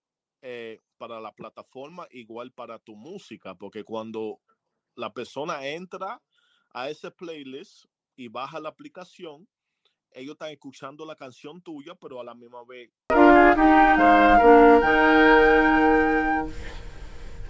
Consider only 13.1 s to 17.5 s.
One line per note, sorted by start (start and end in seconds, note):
13.10 13.56 D4
13.10 13.55 F4
13.10 13.31 A#4
13.10 13.56 F5
13.34 13.55 G#4
13.56 13.97 D#4
13.56 14.40 D#4
13.56 13.98 G4
13.56 13.96 G5
13.96 14.39 G#3
13.96 14.37 C5
13.96 14.80 F5
14.37 14.82 A#3
14.37 14.82 D4
14.37 16.47 A#4
14.80 16.49 D#3
14.80 16.49 D#4
14.80 16.48 G5